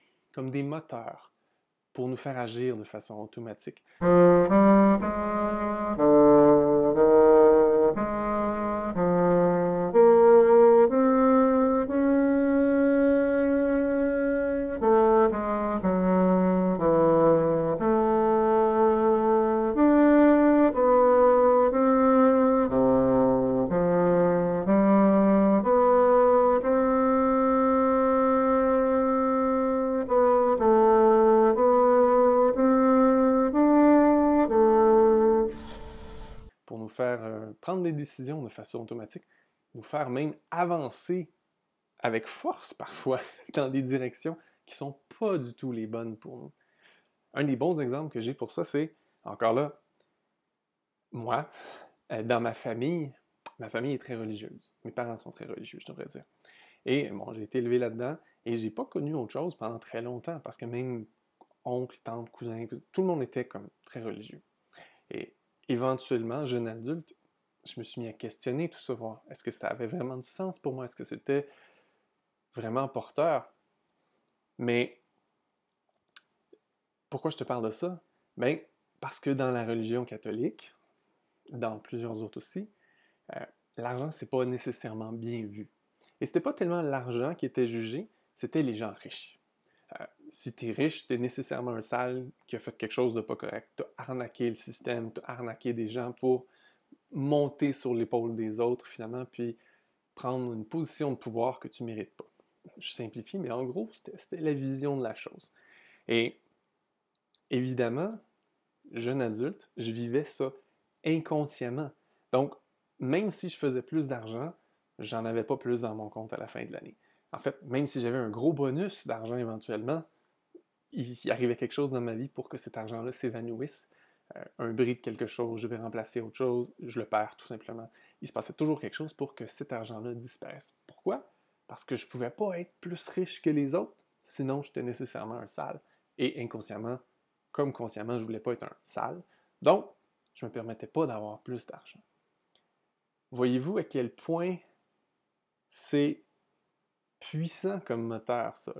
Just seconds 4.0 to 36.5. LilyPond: \new Staff \with { instrumentName = "bassoon" } { \time 4/4 \tempo 4 = 61 f8 g8 gis4 d4 dis4 | gis4 f4 ais4 c'4 | cis'2. a8 gis8 | fis4 e4 a2 |
d'4 b4 c'4 c4 | f4 g4 b4 c'4~ | c'2~ c'8 b8 a4 | b4 c'4 d'4 a4 | }